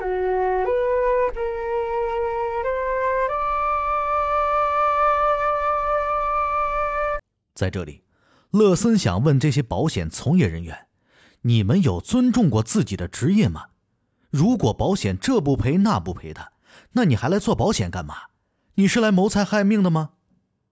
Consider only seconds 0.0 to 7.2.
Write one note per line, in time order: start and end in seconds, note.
0.00 0.65 F#4
0.65 1.30 B4
1.35 2.63 A#4
2.63 3.28 C5
3.28 7.19 D5